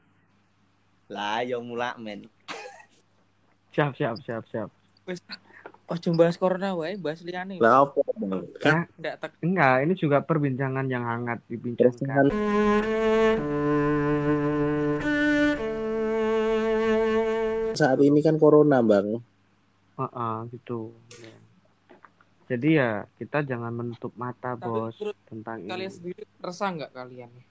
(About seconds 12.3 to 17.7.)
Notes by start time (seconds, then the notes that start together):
12.30 G#3
12.83 A3
13.37 D3
15.02 D4
15.56 A3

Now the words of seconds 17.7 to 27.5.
saat ini kan corona, Bang. Heeh, gitu. Ya. Jadi ya kita jangan menutup mata, Tapi Bos, tentang kalian ini. sendiri resah nggak kalian?